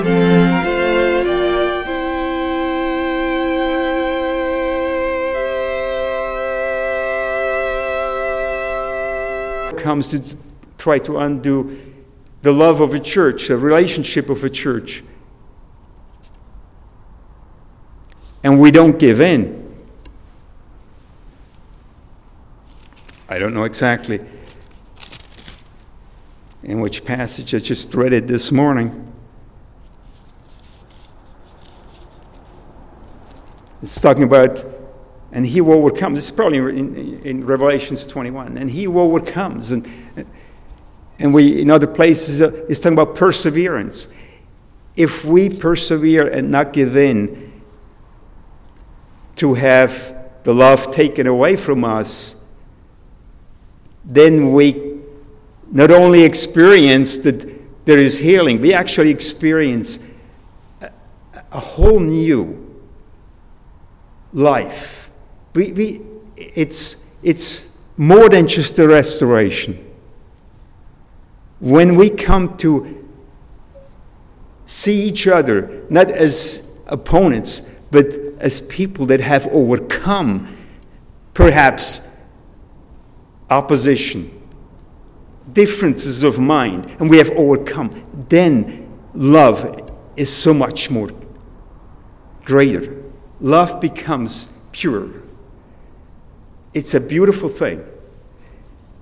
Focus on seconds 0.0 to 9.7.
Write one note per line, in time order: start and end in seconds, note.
0.00 0.61 F3
0.00 0.62 C4
0.00 0.48 A4
0.00 1.25 F5
0.50 0.64 A#4
0.62 1.25 A3
0.62 1.83 F4
0.62 1.24 C5
1.24 1.85 A#3
1.24 1.85 D5
1.24 5.33 G5
1.85 9.71 C4
1.85 5.33 E4
1.85 9.71 C5
5.33 9.71 G4
5.33 9.71 E5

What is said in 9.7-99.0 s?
comes to try to undo the love of a church, the relationship of a church, and we don't give in, I don't know exactly in which passage I just read it this morning. It's talking about, and he who overcomes. is probably in, in Revelations 21. And he who overcomes. And, and we, in other places, uh, it's talking about perseverance. If we persevere and not give in to have the love taken away from us, then we not only experience that there is healing, we actually experience a, a whole new life. We, we, it's, it's more than just a restoration. When we come to see each other, not as opponents, but as people that have overcome perhaps opposition, differences of mind, and we have overcome, then love is so much more greater. Love becomes pure. It's a beautiful thing.